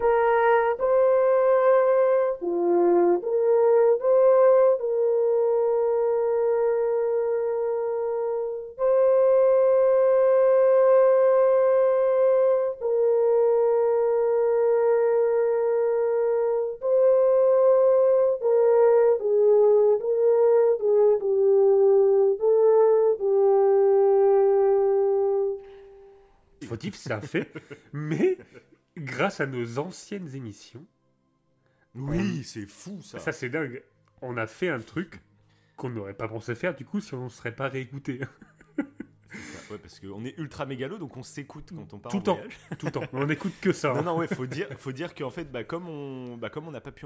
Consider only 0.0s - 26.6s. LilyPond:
\new Staff \with { instrumentName = "horn" } { \time 4/4 \tempo 4 = 75 ais'4 c''2 f'4 | ais'4 c''4 ais'2~ | ais'2. c''4~ | c''1 |
ais'1~ | ais'4 c''2 ais'4 | gis'4 ais'4 gis'8 g'4. | a'4 g'2. | }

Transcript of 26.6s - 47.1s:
fautif, c'est un fait. Mais, grâce à nos anciennes émissions, Oui, c'est fou ça. ça c'est dingue, on a fait un truc qu'on n'aurait pas pensé faire du coup si on ne serait pas réécouté. Ouais, parce qu'on est ultra mégalo, donc on s'écoute quand on part Tout en le temps. voyage. Tout le temps. On n'écoute que ça. Non, hein. non, ouais, faut dire, faut dire qu'en fait, bah, comme on, bah, n'a pas pu